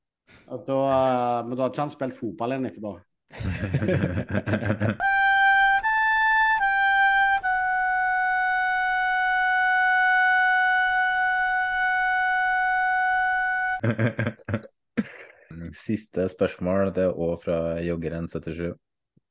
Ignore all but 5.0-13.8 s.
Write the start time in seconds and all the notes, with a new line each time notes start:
5.00 G5
5.82 A5
6.59 G5
7.42 F#5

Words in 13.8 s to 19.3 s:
Siste spørsmål, det er òg fra joggeren 77.